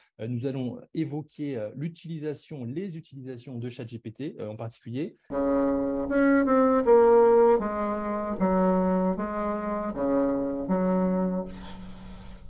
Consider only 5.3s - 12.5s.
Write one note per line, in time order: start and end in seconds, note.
5.30 6.07 C#3
6.08 6.45 C#4
6.45 6.83 C4
6.85 7.59 A#3
7.59 8.36 G#3
8.39 9.16 F#3
9.16 9.93 G#3
9.94 10.67 C#3
10.67 11.44 F#3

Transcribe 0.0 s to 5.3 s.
nous allons évoquer l'utilisation, les utilisations de ChatGPT en particulier.